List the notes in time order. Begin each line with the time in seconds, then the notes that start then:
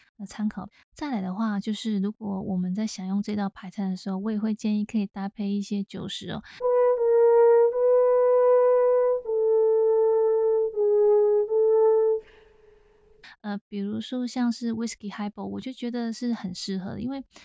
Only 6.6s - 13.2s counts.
6.60 B4
6.97 A#4
7.72 B4
9.25 A4
10.73 G#4
11.48 A4